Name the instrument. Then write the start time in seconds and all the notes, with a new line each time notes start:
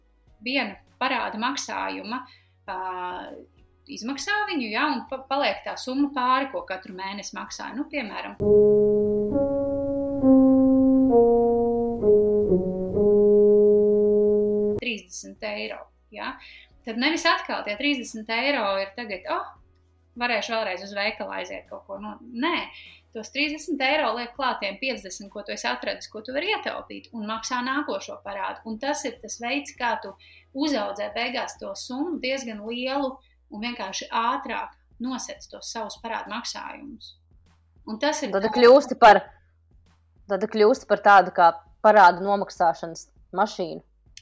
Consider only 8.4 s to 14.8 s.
tuba
8.40 G#3
9.31 C#4
10.21 C4
11.09 A#3
12.01 G#3
12.48 F#3
12.95 G#3